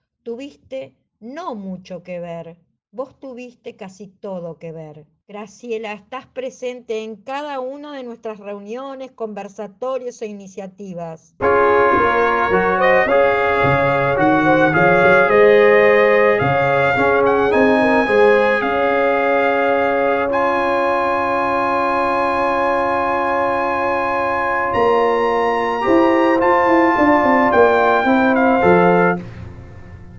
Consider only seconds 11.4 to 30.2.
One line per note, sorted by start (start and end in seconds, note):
11.40 11.96 C#4
11.40 12.52 F4
11.40 11.93 G#4
11.40 12.79 C#5
11.96 12.49 A#3
11.96 12.77 A#4
12.49 13.05 F#3
12.49 13.07 F#4
12.77 13.05 C5
12.77 13.07 D#5
13.05 13.61 C#4
13.05 14.15 G#4
13.05 14.44 C#5
13.05 14.18 F5
13.63 14.17 C#3
14.15 14.73 D#3
14.15 14.71 F#4
14.15 14.74 F#5
14.44 14.72 C5
14.72 15.02 F3
14.72 16.94 G#4
14.72 15.28 C#5
14.72 15.29 F5
15.03 15.28 F#3
15.28 16.39 G#3
15.28 16.39 C5
15.28 16.38 D#5
16.38 16.96 C#3
16.38 16.95 C#5
16.38 17.22 F5
16.95 17.50 C#4
16.95 17.52 C#4
16.95 17.78 G#4
17.25 17.52 F#5
17.50 18.07 C4
17.50 18.06 D#4
17.50 18.61 G#5
17.81 18.06 A#4
18.06 18.61 G#3
18.06 20.28 G#4
18.06 18.62 C5
18.61 24.72 C#4
18.61 25.83 C#5
18.61 20.28 F5
20.29 25.81 F4
20.29 24.73 G#5
24.73 25.85 A#3
24.73 26.39 A#5
25.81 26.36 G4
25.81 26.94 C5
25.87 26.42 E4
26.38 28.05 F4
26.38 26.66 F4
26.38 27.51 A5
26.66 26.94 E4
26.97 27.23 D4
26.97 28.08 D5
27.23 27.50 C4
27.51 28.04 A#3
27.51 28.34 G5
28.04 28.60 C4
28.04 28.60 E4
28.04 29.19 C5
28.35 29.18 F5
28.61 29.18 F3
28.61 29.16 A4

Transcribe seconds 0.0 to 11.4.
tuviste no mucho que ver, vos tuviste casi todo que ver. Graciela, estás presente en cada una de nuestras reuniones, conversatorios e iniciativas.